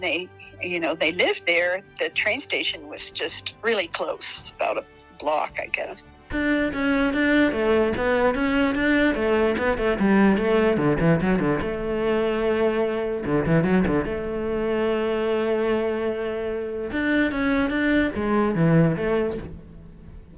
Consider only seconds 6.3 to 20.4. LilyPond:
\new Staff \with { instrumentName = "cello" } { \time 4/4 \tempo 4 = 147 d'4 cis'4 d'4 a4 | b4 cis'4 d'4 a4 | b8 a8 g4 a4 d8 e8 | fis8 d8 a2.~ |
a4 d8 e8 fis8 d8 a4~ | a1~ | a2 d'4 cis'4 | d'4 gis4 e4 a4 | }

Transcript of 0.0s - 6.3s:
they, you know, they lived there, the train station was just really close, about a block, I guess.